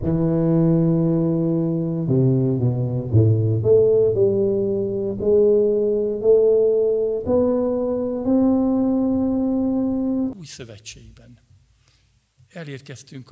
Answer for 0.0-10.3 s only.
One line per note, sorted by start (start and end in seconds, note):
0.02 2.07 E3
2.07 2.59 C3
2.59 3.10 B2
3.11 3.62 A2
3.62 4.14 A3
4.14 5.17 G3
5.20 6.21 G#3
6.21 7.24 A3
7.26 8.24 B3
8.24 10.31 C4